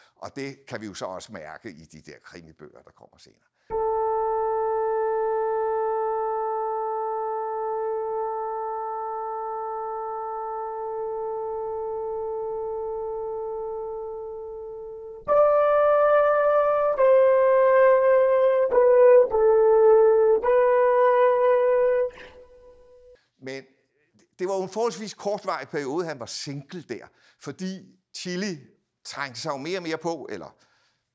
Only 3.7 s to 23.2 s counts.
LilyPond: \new Staff \with { instrumentName = "horn" } { \time 4/4 \tempo 4 = 104 a'1~ | a'1~ | a'1~ | a'1~ |
a'1 | d''2. c''4~ | c''2 b'4 a'4~ | a'4 b'2. | }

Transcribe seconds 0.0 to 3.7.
og det kan vi jo så også mærke i de der krimibøger, der kommer senere.